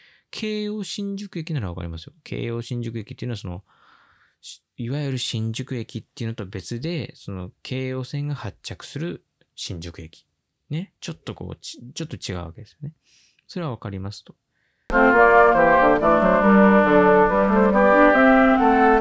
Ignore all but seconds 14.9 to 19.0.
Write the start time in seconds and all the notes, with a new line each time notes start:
14.90 A3 C4 F4 C5
15.11 A#3 D5
15.53 E3 G4 C5
15.80 D3
15.99 E3 A3 D4 D5
16.20 F#3 C5
16.40 G3 A#4
16.83 D3 F#3 A4
17.27 G3 B4
17.47 A3
17.54 C5
17.71 B3 G4 D5
17.92 D4
18.12 C4 E5
18.57 A3 A4 F#5